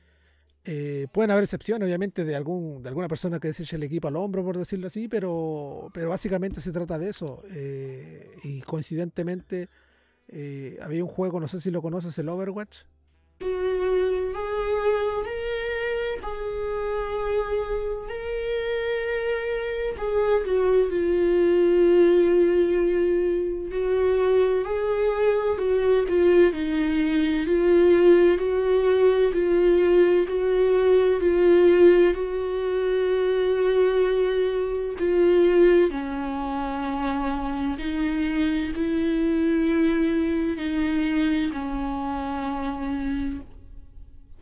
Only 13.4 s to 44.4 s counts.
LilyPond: \new Staff \with { instrumentName = "viola" } { \time 4/4 \tempo 4 = 64 fis'4 gis'4 ais'4 gis'4~ | gis'4 ais'2 gis'8 fis'8 | f'2. fis'4 | gis'4 fis'8 f'8 dis'4 f'4 |
fis'4 f'4 fis'4 f'4 | fis'2. f'4 | cis'2 dis'4 e'4~ | e'4 dis'4 cis'2 | }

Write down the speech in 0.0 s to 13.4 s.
Eh, pueden haber excepciones, obviamente, de, algún, de alguna persona que deseche el equipo al hombro, por decirlo así, pero, pero básicamente se trata de eso. y coincidentemente, había un juego, no sé si lo conoces, el Overwatch,